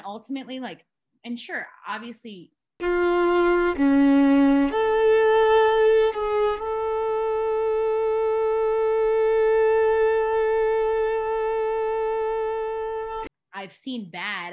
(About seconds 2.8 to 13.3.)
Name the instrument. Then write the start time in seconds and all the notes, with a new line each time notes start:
violin
2.80 F4
3.76 C#4
4.71 A4
6.13 G#4
6.58 A4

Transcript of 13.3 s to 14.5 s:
I've seen bad